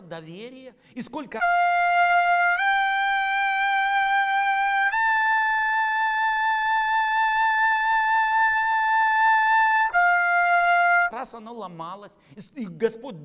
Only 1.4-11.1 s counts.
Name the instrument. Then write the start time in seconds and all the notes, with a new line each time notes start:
trumpet
1.40 F5
2.57 G5
4.91 A5
9.92 F5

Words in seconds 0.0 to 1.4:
доверие, и сколько